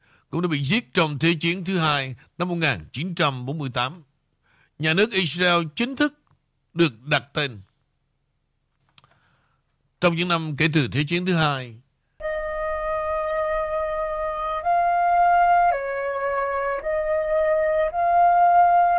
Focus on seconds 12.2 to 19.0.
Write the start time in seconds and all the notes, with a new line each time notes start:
12.20 D#5
14.63 F5
15.72 C#5
16.81 D#5
17.91 F5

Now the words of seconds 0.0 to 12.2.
cũng đã bị giết trong Thế chiến thứ hai năm 1948. Nhà nước Israel chính thức được đặt tên trong những năm kể từ Thế chiến thứ hai,